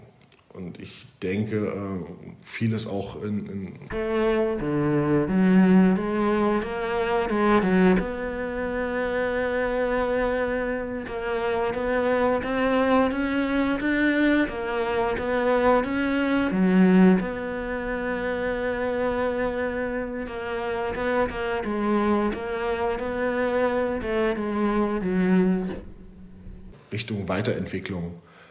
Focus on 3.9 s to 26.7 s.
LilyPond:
\new Staff \with { instrumentName = "cello" } { \time 4/4 \tempo 4 = 88 a4 d4 fis4 gis4 | ais4 gis8 fis8 b2~ | b2~ b8 ais4 b8~ | b8 c'4 cis'4 d'4 ais8~ |
ais8 b4 cis'4 fis4 b8~ | b1 | ais4 b8 ais8 gis4 ais4 | b4. a8 gis4 fis4 | }